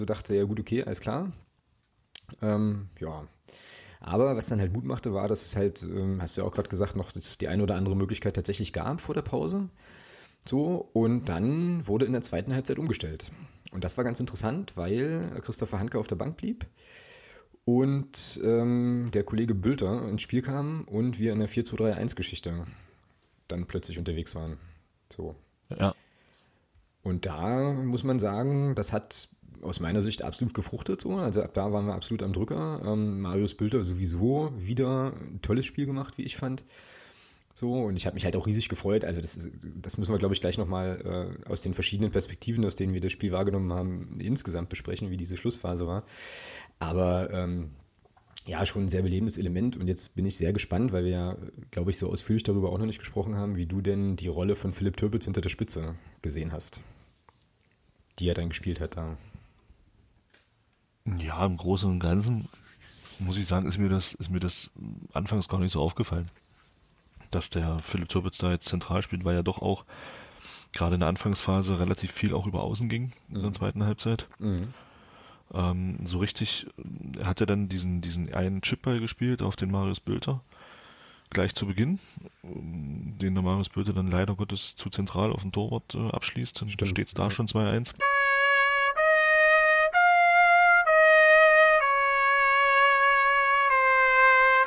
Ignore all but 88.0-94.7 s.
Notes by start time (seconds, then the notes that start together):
88.00 C#5
88.95 D#5
89.93 F5
90.85 D#5
91.80 C#5
93.69 C5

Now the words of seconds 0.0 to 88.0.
so dachte, ja gut, okay, alles klar. Ähm, ja. Aber was dann halt Mut machte, war, dass es halt, ähm, hast du ja auch gerade gesagt, noch dass es die eine oder andere Möglichkeit tatsächlich gab vor der Pause. So, und dann wurde in der zweiten Halbzeit umgestellt. Und das war ganz interessant, weil Christopher Handke auf der Bank blieb und ähm, der Kollege Bülter ins Spiel kam und wir in der 4-2-3-1-Geschichte dann plötzlich unterwegs waren. So. Ja. Und da muss man sagen, das hat aus meiner Sicht absolut gefruchtet. So. Also ab da waren wir absolut am Drücker. Ähm, Marius Bülter sowieso wieder ein tolles Spiel gemacht, wie ich fand. So, und ich habe mich halt auch riesig gefreut. Also das, ist, das müssen wir, glaube ich, gleich nochmal äh, aus den verschiedenen Perspektiven, aus denen wir das Spiel wahrgenommen haben, insgesamt besprechen, wie diese Schlussphase war. Aber ähm, ja, schon ein sehr belebendes Element. Und jetzt bin ich sehr gespannt, weil wir ja, glaube ich, so ausführlich darüber auch noch nicht gesprochen haben, wie du denn die Rolle von Philipp Türpitz hinter der Spitze gesehen hast, die er dann gespielt hat da. Ja, im Großen und Ganzen muss ich sagen, ist mir das, ist mir das anfangs gar nicht so aufgefallen dass der Philipp Turbitz da jetzt zentral spielt, weil ja doch auch gerade in der Anfangsphase relativ viel auch über Außen ging in der mhm. zweiten Halbzeit. Mhm. Ähm, so richtig hat er dann diesen, diesen einen Chipball gespielt auf den Marius Bülter. Gleich zu Beginn, den der Marius Bülter dann leider Gottes zu zentral auf dem Torwart äh, abschließt. Dann steht es da schon 2-1.